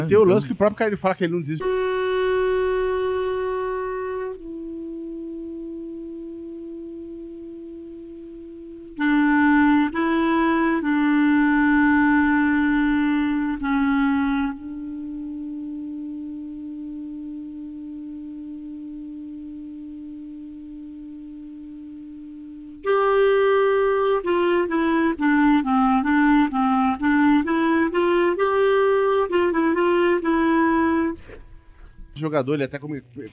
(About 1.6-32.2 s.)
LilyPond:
\new Staff \with { instrumentName = "clarinet" } { \time 4/4 \tempo 4 = 65 fis'2. e'4~ | e'1 | d'4 e'4 d'2~ | d'4 cis'4 d'2~ |
d'1~ | d'2. g'4~ | g'8 f'8 e'8 d'8 c'8 d'8 c'8 d'8 | e'8 f'8 g'4 f'16 e'16 f'8 e'4 | }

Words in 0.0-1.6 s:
E tem o lance Então, que o próprio cara ele fala que ele não desiste